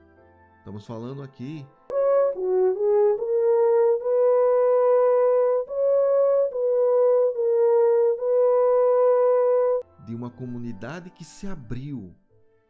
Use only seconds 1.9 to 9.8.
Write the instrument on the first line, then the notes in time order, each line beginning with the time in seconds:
horn
1.90 C#5
2.35 F#4
2.75 G#4
3.17 A#4
4.00 B4
5.67 C#5
6.51 B4
7.34 A#4
8.18 B4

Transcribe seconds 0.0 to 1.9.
Estamos falando aqui